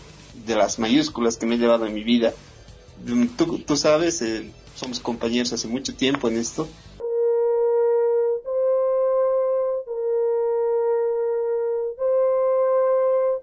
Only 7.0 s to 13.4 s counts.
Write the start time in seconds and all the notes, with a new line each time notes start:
7.00 A#4
8.44 C5
9.86 A#4
11.97 C5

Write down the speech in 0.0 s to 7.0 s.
de las mayúsculas que me he llevado en mi vida. Tú, tú sabes, eh, somos compañeros hace mucho tiempo en esto